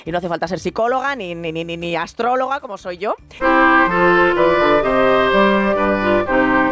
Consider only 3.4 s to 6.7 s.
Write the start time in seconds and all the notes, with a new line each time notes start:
3.40 C4 E4 G4 C5
3.86 F3 F4 A4
4.35 E3 B4 D5
4.59 D3
4.80 C3 G4 C5 D#5
5.32 G3 D5
5.74 G2 B4
6.01 F4
6.26 C3 D#4 G4 C5